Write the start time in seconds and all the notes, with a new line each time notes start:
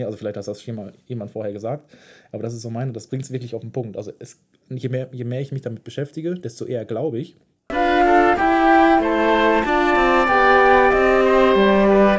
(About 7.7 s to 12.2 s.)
7.70 D4 F4 B4 F5
8.05 A4
8.36 E4 G4 G5
8.99 A3 C5 A5
9.63 D4 F4 D5
9.95 C4
10.27 B3 G4 G5
10.90 C4 D#5
11.24 C5
11.55 G3 D5
11.89 B4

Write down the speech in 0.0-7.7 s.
Also vielleicht hat das schon mal jemand vorher gesagt. Aber das ist so meine, das bringt es wirklich auf den Punkt. Also es, je, mehr, je mehr ich mich damit beschäftige, desto eher glaube ich,